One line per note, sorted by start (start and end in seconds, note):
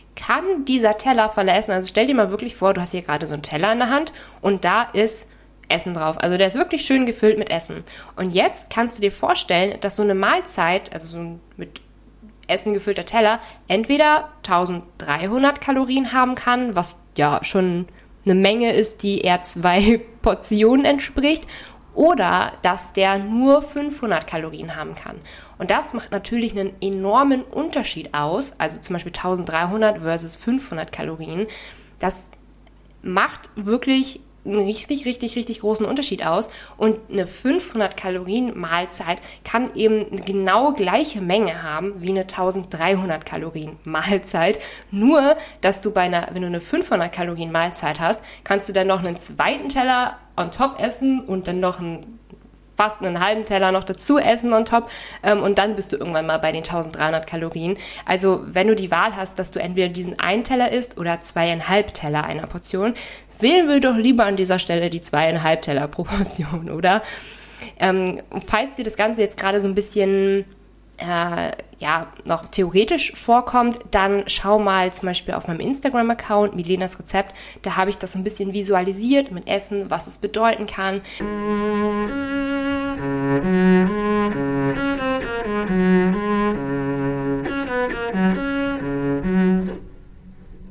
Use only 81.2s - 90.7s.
81.20 82.08 G#3
82.08 82.97 C#4
82.98 83.42 C#3
83.42 83.87 F#3
83.87 84.32 G#3
84.33 84.76 C#3
84.76 84.98 C#4
84.98 85.20 C4
85.24 85.44 A#3
85.44 85.67 G#3
85.68 86.13 F#3
86.13 86.54 G#3
86.54 87.44 C#3
87.48 87.67 C#4
87.67 87.89 B3
87.92 88.13 A#3
88.13 88.35 F#3
88.35 88.80 C#4
88.80 89.23 C#3
89.23 89.67 F#3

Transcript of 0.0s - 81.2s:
kann dieser Teller voller Essen, also stell dir mal wirklich vor, du hast hier gerade so einen Teller in der Hand und da ist Essen drauf. Also der ist wirklich schön gefüllt mit Essen. Und jetzt kannst du dir vorstellen, dass so eine Mahlzeit, also so mit Essen gefüllter Teller entweder 1300 Kalorien haben kann, was ja schon eine Menge ist, die eher zwei Portionen entspricht, oder dass der nur 500 Kalorien haben kann. Und das macht natürlich einen enormen Unterschied aus, also zum Beispiel 1300 versus 500 Kalorien. Das macht wirklich einen richtig, richtig, richtig großen Unterschied aus. Und eine 500 Kalorien Mahlzeit kann eben eine genau gleiche Menge haben wie eine 1300 Kalorien Mahlzeit. Nur, dass du bei einer, wenn du eine 500 Kalorien Mahlzeit hast, kannst du dann noch einen zweiten Teller on top essen und dann noch einen fast einen halben Teller noch dazu essen on top ähm, und dann bist du irgendwann mal bei den 1300 Kalorien. Also wenn du die Wahl hast, dass du entweder diesen einen Teller isst oder zweieinhalb Teller einer Portion, wählen wir doch lieber an dieser Stelle die zweieinhalb Teller Proportion, oder? Ähm, falls dir das Ganze jetzt gerade so ein bisschen äh, ja noch theoretisch vorkommt, dann schau mal zum Beispiel auf meinem Instagram-Account Milenas Rezept. Da habe ich das so ein bisschen visualisiert mit Essen, was es bedeuten kann.